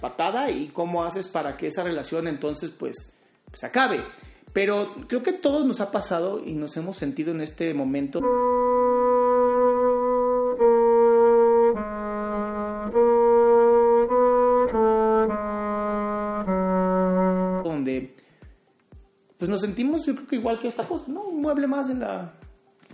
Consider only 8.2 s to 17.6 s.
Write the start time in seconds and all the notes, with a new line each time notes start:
8.20 B3
10.57 A#3
11.73 G#3
12.92 A#3
14.07 B3
14.71 A3
15.27 G#3
16.45 F#3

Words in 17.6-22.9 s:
donde pues nos sentimos yo creo que igual que esta cosa, ¿no? Un mueble más en la